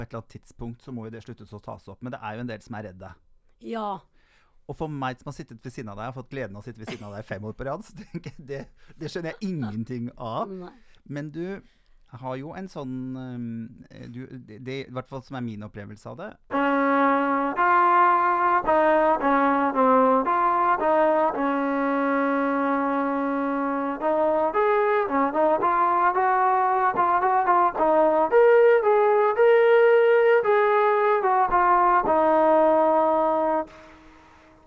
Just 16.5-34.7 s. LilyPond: \new Staff \with { instrumentName = "trombone" } { \time 4/4 \tempo 4 = 112 cis'2 f'2 | dis'4 cis'4 c'4 f'4 | dis'4 cis'2.~ | cis'2 dis'4 gis'4 |
cis'8 dis'8 f'4 fis'4. f'8 | fis'8 f'8 dis'4 ais'4 gis'4 | ais'2 gis'4. fis'8 | f'4 dis'2. | }